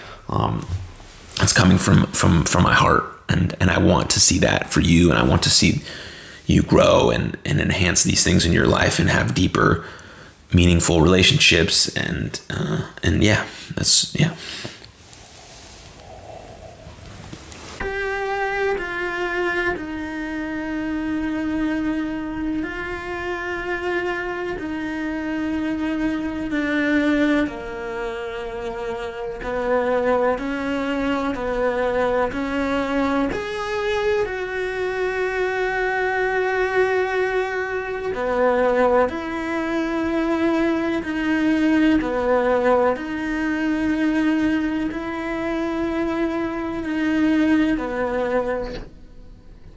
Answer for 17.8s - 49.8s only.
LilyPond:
\new Staff \with { instrumentName = "cello" } { \time 4/4 \tempo 4 = 62 g'4 f'4 dis'2~ | dis'4 f'2 dis'4~ | dis'4 d'4 ais2 | b4 cis'4 b4 cis'4 |
gis'4 fis'2.~ | fis'4 b4 e'2 | dis'4 b4 dis'2 | e'2 dis'4 b4 | }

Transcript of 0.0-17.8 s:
Um, it's coming from from from my heart, and and I want to see that for you, and I want to see you grow and and enhance these things in your life and have deeper, meaningful relationships, and uh, and yeah, that's yeah.